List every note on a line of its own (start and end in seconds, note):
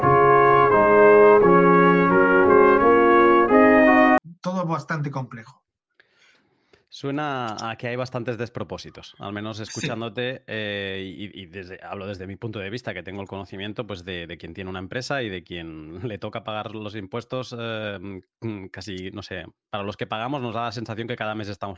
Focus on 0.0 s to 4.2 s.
0.00 0.71 C#3
0.00 0.71 F4
0.00 2.11 G#4
0.00 0.70 C#5
0.70 1.42 G#3
0.70 1.40 D#4
0.70 1.40 C5
1.40 2.09 F3
1.40 3.47 C#4
1.40 2.10 C#5
2.09 2.44 F#3
2.09 2.81 F#4
2.09 2.45 A#4
2.45 2.80 G#3
2.45 2.78 C5
2.78 3.49 A#3
2.78 3.50 F4
2.78 3.48 C#5
3.47 4.18 C4
3.47 4.18 D#4
3.47 3.82 G#4
3.47 4.18 D#5
3.86 4.18 F#4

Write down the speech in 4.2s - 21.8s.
todo bastante complejo. Suena a que hay bastantes despropósitos, al menos escuchándote, eh, y, desde, hablo desde mi punto de vista, que tengo el conocimiento pues, de, quien tiene una empresa y de quien le toca pagar los impuestos, eh, casi, no sé, para los que pagamos nos da la sensación que cada mes estamos